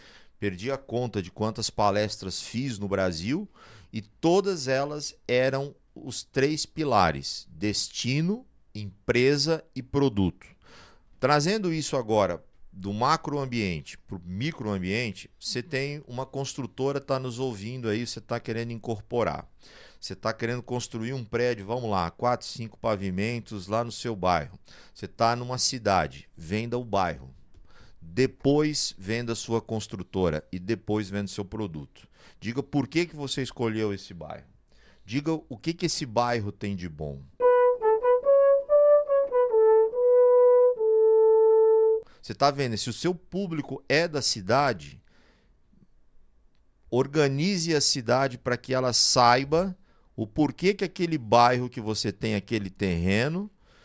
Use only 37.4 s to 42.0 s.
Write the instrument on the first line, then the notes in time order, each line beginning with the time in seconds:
horn
37.40 B4
37.80 A4
38.01 B4
38.23 C#5
38.69 D5
39.06 C#5
39.30 B4
39.50 A4
39.92 B4
40.76 A4